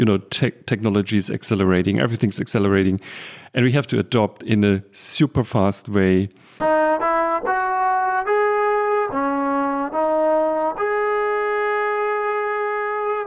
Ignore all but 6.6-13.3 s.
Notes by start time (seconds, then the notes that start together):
6.60 D#4
7.00 E4
7.46 F#4
8.26 G#4
9.11 C#4
9.91 D#4
10.77 G#4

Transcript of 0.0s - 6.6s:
know, tech technology is accelerating, everything's accelerating, and we have to adopt in a super fast way.